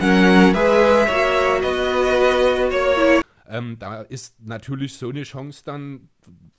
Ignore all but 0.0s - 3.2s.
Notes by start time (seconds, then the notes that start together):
0.00 F#3 C#4 A#4 F#5
0.53 G#3 G#4 B4 E5
1.06 A#3 F#4 C#5
1.61 B3 B4 D#5
2.69 A#3 C#5
2.96 E4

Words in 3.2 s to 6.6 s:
Ähm, da ist natürlich so eine Chance dann,